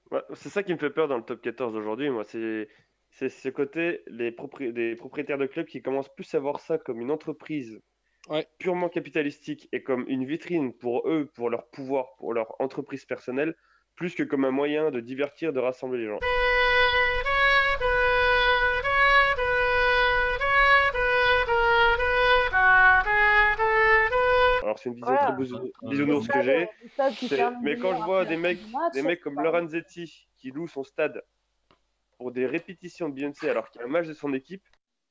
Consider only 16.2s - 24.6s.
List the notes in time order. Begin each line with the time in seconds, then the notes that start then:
16.21 B4
17.24 C#5
17.80 B4
18.83 C#5
19.37 B4
20.39 C#5
20.93 B4
21.47 A#4
21.98 B4
22.51 F#4
23.04 G#4
23.58 A4
24.11 B4